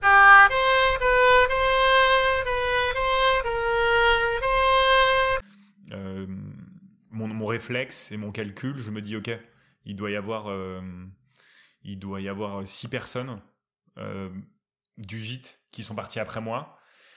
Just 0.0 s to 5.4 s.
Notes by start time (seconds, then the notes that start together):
0.02 G4
0.49 C5
1.00 B4
1.48 C5
2.45 B4
2.94 C5
3.43 A#4
4.41 C5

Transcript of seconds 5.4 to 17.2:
Euh, mon, réflexe et mon calcul, je me dis, ok, il doit y avoir, euh, six personnes du gîte qui sont parties après moi.